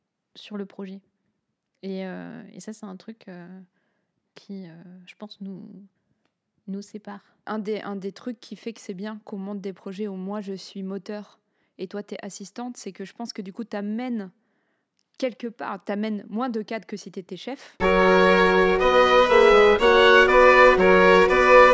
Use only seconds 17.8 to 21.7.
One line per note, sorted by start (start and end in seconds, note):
17.80 18.79 F#3
17.80 19.25 F#4
17.80 18.78 A#4
17.80 18.79 C#5
18.78 19.29 B3
18.78 19.78 B4
18.78 19.28 D#5
19.28 19.51 A#3
19.28 19.79 G#4
19.28 19.78 E5
19.51 19.76 G#3
19.78 20.26 A#3
19.78 21.74 F#4
19.78 20.28 C#5
19.78 20.27 F#5
20.26 20.76 B3
20.26 20.77 B4
20.26 20.76 D5
20.77 21.26 F#3
20.77 21.28 A#4
20.77 21.28 C#5
21.28 21.74 B3
21.28 21.74 B4
21.28 21.74 D5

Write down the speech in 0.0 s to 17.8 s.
sur le projet. Et, et ça, c'est un truc qui, je pense, nous, nous sépare. Un des, un des trucs qui fait que c'est bien qu'on monte des projets où moi je suis moteur et toi tu es assistante, c'est que je pense que du coup tu amènes quelque part, tu amènes moins de cadre que si tu étais chef,